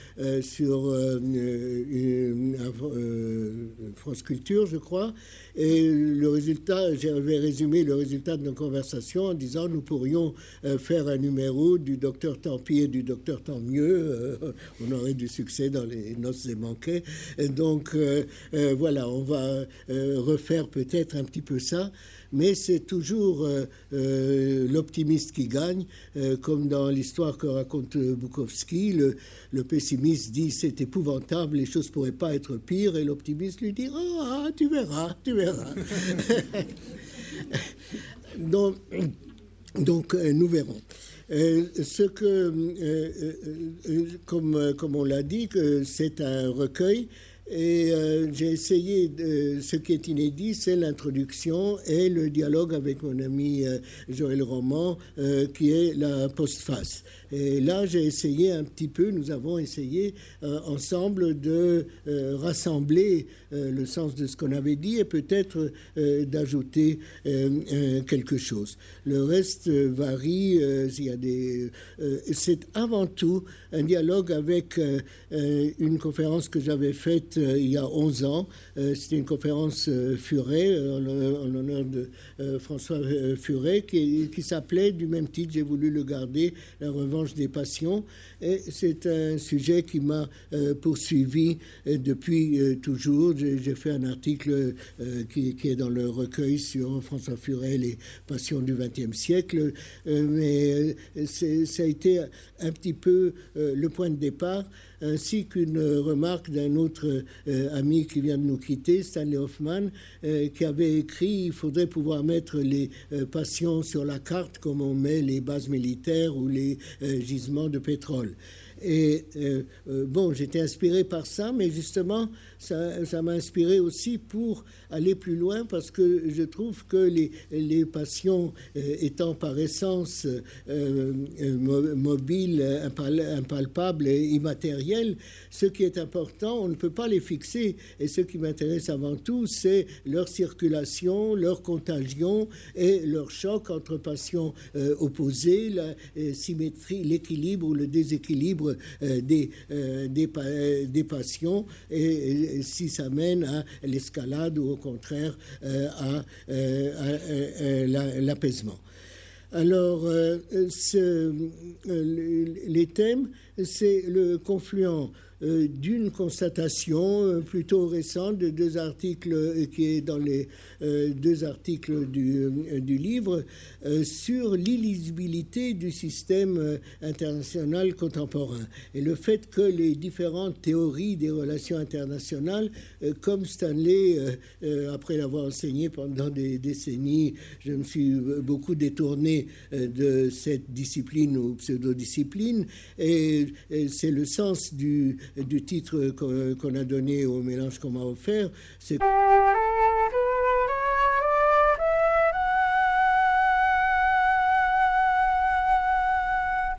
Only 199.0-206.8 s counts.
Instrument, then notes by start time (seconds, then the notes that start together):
flute
199.00 G4
199.54 A4
200.12 B4
200.67 C#5
201.21 D5
201.78 E5
202.32 F#5